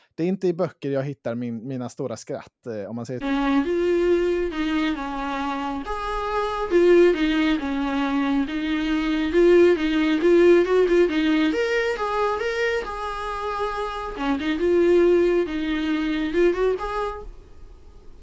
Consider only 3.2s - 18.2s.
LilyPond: \new Staff \with { instrumentName = "viola" } { \time 4/4 \tempo 4 = 137 cis'4 f'2 dis'4 | cis'2 gis'2 | f'4 dis'4 cis'2 | dis'2 f'4 dis'4 |
f'4 fis'8 f'8 dis'4 ais'4 | gis'4 ais'4 gis'2~ | gis'4 cis'8 dis'8 f'2 | dis'2 f'8 fis'8 gis'4 | }